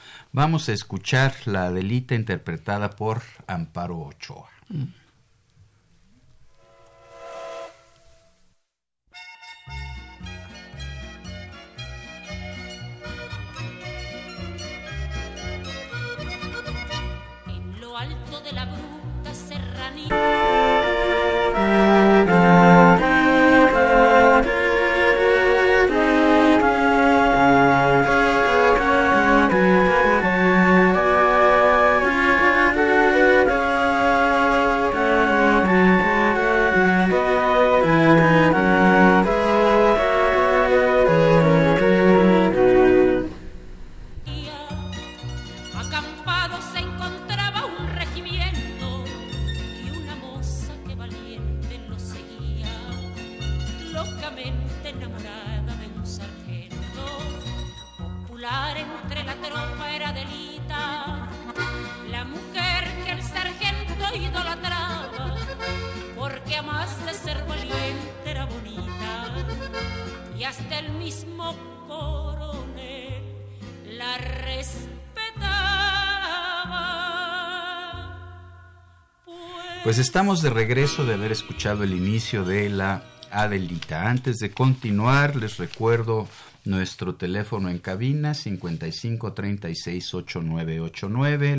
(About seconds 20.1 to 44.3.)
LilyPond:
<<
  \new Staff \with { instrumentName = "clarinet" } { \time 4/4 \tempo 4 = 83 d''2 e''4 f''4 | g''4 f''4 cis''2 | dis''4 f''2. | fis''4 gis''4 a''4 gis''4~ |
gis''4. fis''4 f''4.~ | f''8 fis''4 a''4 fis''4 dis''8~ | dis''8 gis''4 fis''4 e''4.~ | e''8 dis''8 cis''2 b'4 | }
  \new Staff \with { instrumentName = "flute" } { \time 4/4 a'4 ais'2 a'4 | c''2 ais'2 | gis'2. cis''4~ | cis''4 b'4 cis''4 d''4~ |
d''8 cis''4 a'8 b'8 cis''4.~ | cis''2.~ cis''8 b'8~ | b'4. ais'4 b'4 cis''8~ | cis''8 b'4 ais'16 gis'16 ais'4 fis'4 | }
  \new Staff \with { instrumentName = "cello" } { \time 4/4 f'2 g'4 c'4 | dis'4 c'4 f'4 fis'4 | dis'4 cis'2 gis'4 | cis'4 fis'2.~ |
fis'8 f'4 fis'4 gis'4.~ | gis'8 cis'4 fis'2~ fis'8~ | fis'8 e'8 dis'8 cis'4 gis'4 fis'8~ | fis'4 gis'8 cis'8 fis'8 e'8 dis'4 | }
  \new Staff \with { instrumentName = "cello" } { \time 4/4 d'8 c'8 ais4 g4 f4 | c'4 a4 ais2 | c'4 cis'4 cis4 cis'8 b8 | ais8 gis8 fis8 ais16 gis16 fis4 b4~ |
b8 cis'8 d'4. cis'4.~ | cis'8 a8 gis8 fis8 gis8 a8 fis8 b8~ | b8 e4 fis4 gis4 ais8 | b4 e4 fis4 b,4 | }
>>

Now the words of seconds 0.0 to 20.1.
Vamos a escuchar la delita interpretada por Amparo Ochoa. En